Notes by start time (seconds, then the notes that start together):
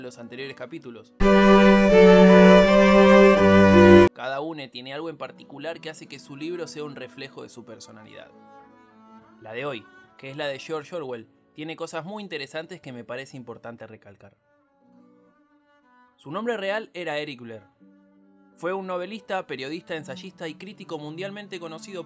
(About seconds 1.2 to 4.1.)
1.20 G3 G4 B4 D5
1.89 F#3 A4
2.28 B4
2.61 G3 G4 C5
3.36 G2 B4
3.72 F4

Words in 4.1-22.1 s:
cada uno tiene algo en particular que hace que su libro sea un reflejo de su personalidad. La de hoy, que es la de George Orwell, tiene cosas muy interesantes que me parece importante recalcar. Su nombre real era Eric Blair. Fue un novelista, periodista, ensayista y crítico mundialmente conocido